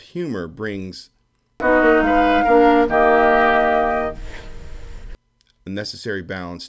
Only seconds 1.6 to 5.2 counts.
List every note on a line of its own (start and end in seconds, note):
1.60 1.81 B3
1.60 2.46 D#4
1.60 2.03 F#4
1.60 2.02 D#5
1.81 2.01 A#3
2.01 2.43 G#3
2.01 2.44 B4
2.01 2.86 F5
2.44 2.88 A#3
2.44 2.87 D4
2.44 2.86 A#4
2.87 4.14 D#3
2.87 4.13 A#3
2.87 4.15 G4
2.87 4.15 D#5